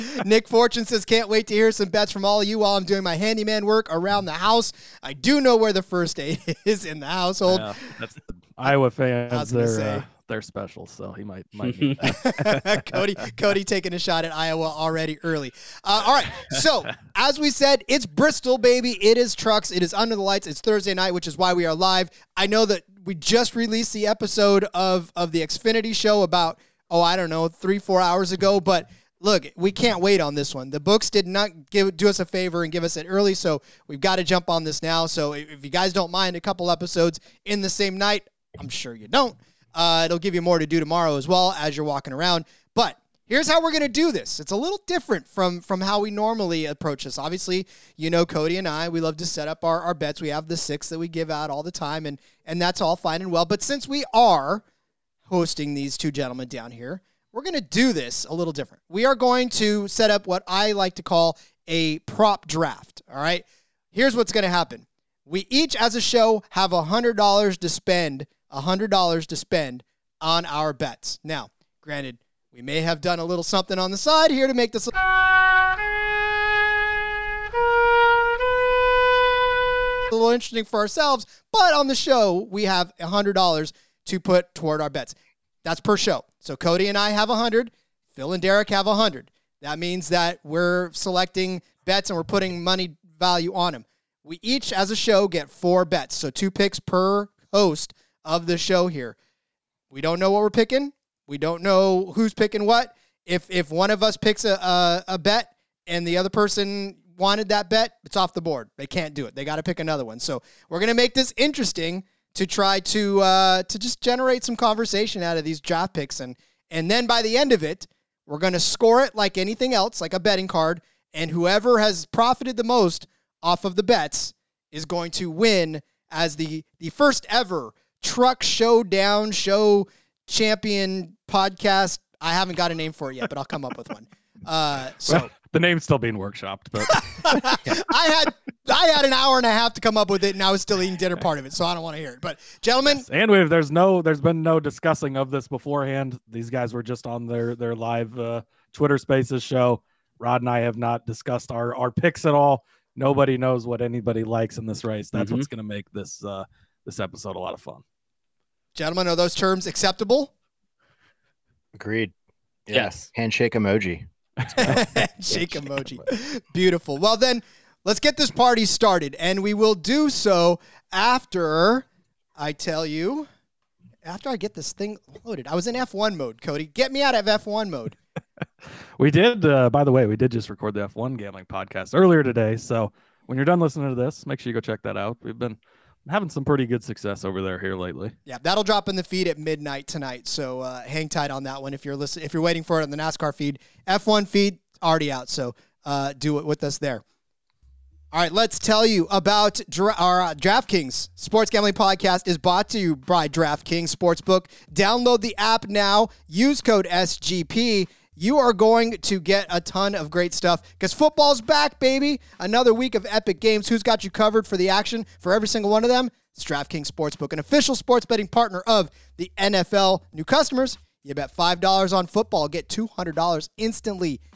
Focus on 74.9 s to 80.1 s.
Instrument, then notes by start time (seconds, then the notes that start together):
oboe
74.94 F#4
75.76 G#4
77.53 A#4
78.38 B4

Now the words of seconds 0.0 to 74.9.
Nick Fortune says, can't wait to hear some bets from all of you while I'm doing my handyman work around the house. I do know where the first aid is in the household. Yeah, that's the Iowa fans. I was gonna They're say. uh, they're special, so he might might. Cody, Cody taking a shot at Iowa already early. Uh, all right. So, as we said, it's Bristol, baby. It is trucks. It is under the lights. It's Thursday night, which is why we are live. I know that we just released the episode of, of the Xfinity show about, oh, I don't know, three, four hours ago. But look, we can't wait on this one. The books did not give do us a favor and give us it early. So, we've got to jump on this now. So, if you guys don't mind a couple episodes in the same night, I'm sure you don't. Uh, it'll give you more to do tomorrow as well as you're walking around. But here's how we're going to do this. It's a little different from from how we normally approach this. Obviously, you know Cody and I, we love to set up our, our bets. We have the six that we give out all the time, and and that's all fine and well. But since we are hosting these two gentlemen down here, we're going to do this a little different. We are going to set up what I like to call a prop draft. All right. Here's what's going to happen. We each, as a show, have $100 to spend, $100 to spend on our bets. Now, granted, we may have done a little something on the side here to make this a